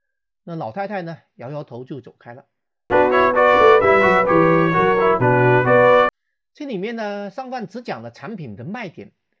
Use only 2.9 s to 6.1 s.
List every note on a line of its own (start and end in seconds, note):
2.90 3.57 B3
2.90 3.11 D4
2.90 3.34 F#4
2.90 3.10 B4
3.10 3.34 E4
3.10 3.33 C#5
3.34 3.80 F#4
3.34 4.73 B4
3.34 3.80 D5
3.59 3.82 A3
3.80 4.04 G3
3.80 4.01 E4
3.80 4.26 E5
4.01 4.27 F#3
4.01 4.24 F#4
4.26 4.75 E3
4.26 4.72 G4
4.26 5.18 C#5
4.73 5.19 F#3
4.73 4.96 F#4
4.73 5.19 A#4
4.99 5.21 E4
5.19 5.65 B2
5.19 5.64 D4
5.19 5.63 F#4
5.19 5.65 B4
5.63 6.09 B3
5.63 6.09 F#4
5.63 6.09 B4
5.63 6.09 D5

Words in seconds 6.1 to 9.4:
这里面呢，商贩只讲了产品的卖点，